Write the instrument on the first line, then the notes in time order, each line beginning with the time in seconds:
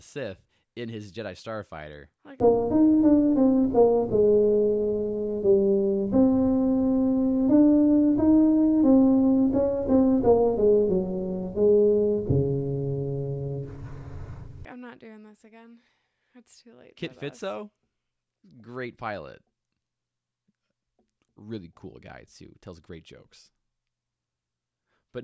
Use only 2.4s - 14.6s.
tuba
2.40 A#3
2.70 D#4
3.03 D4
3.35 C4
3.74 A#3
4.10 G#3
5.42 G3
6.12 C4
7.48 D4
8.18 D#4
8.83 C4
9.53 C#4
9.88 C4
10.23 A#3
10.57 G#3
10.89 F#3
11.55 G#3
12.28 C#3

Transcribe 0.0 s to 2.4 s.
Sith in his Jedi Starfighter. Like,